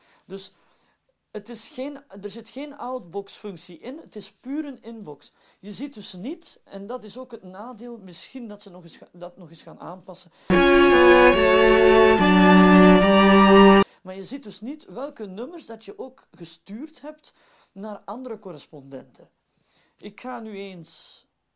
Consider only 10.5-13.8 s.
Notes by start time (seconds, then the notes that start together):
10.50 C#4 F4 C#5 G#5
10.91 B3
11.34 A3 F#4 A5
12.18 F#3 D4 D5
13.01 G3 G4 A#5